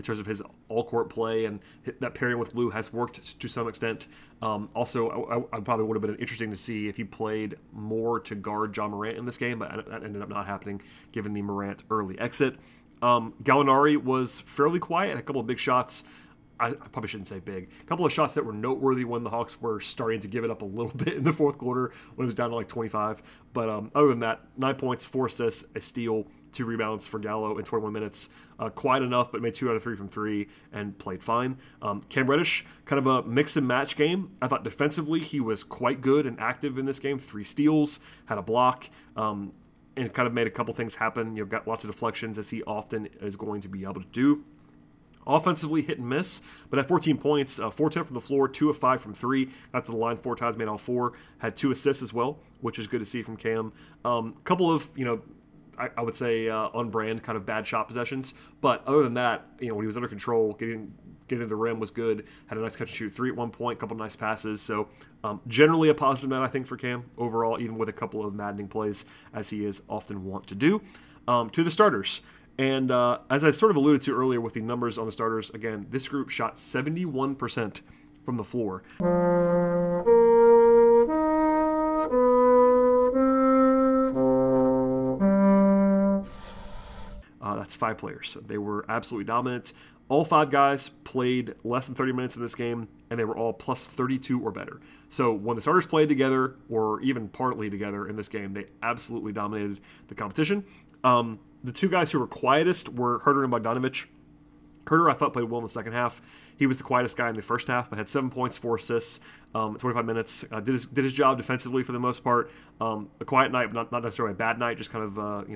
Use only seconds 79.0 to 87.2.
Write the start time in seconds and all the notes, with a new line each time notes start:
79.00 F3
80.04 A#3
81.06 D#4
82.08 B3
83.11 C4
84.12 C3
85.18 G3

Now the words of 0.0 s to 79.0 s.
terms of his all court play, and that pairing with Lou has worked to some extent. Um, also, I, I, probably would have been interesting to see if he played more to guard Ja Morant in this game, but that ended up not happening given the Morant early exit. Um, Gallinari was fairly quiet, a couple of big shots. I, I, probably shouldn't say big. A couple of shots that were noteworthy when the Hawks were starting to give it up a little bit in the fourth quarter when it was down to like 25. But um, other than that, nine points, four assists, a steal, two rebounds for Gallo in 21 minutes. Uh, quiet enough, but made two out of three from three and played fine. Um, Cam Reddish, kind of a mix and match game. I thought defensively he was quite good and active in this game. Three steals, had a block. Um, and kind of made a couple things happen. You've got lots of deflections as he often is going to be able to do. Offensively, hit and miss, but at 14 points, uh, 4 10 from the floor, 2 of 5 from 3. Got to the line four times, made all four. Had two assists as well, which is good to see from Cam. A um, couple of, you know, I, would say uh, on brand kind of bad shot possessions, but other than that, you know, when he was under control, getting getting to the rim was good. Had a nice catch and shoot three at one point, couple nice passes. So um, generally a positive night, I think, for Cam overall, even with a couple of maddening plays as he is often wont to do. Um, to the starters. And uh, as I sort of alluded to earlier with the numbers on the starters, again, this group shot 71% from the floor.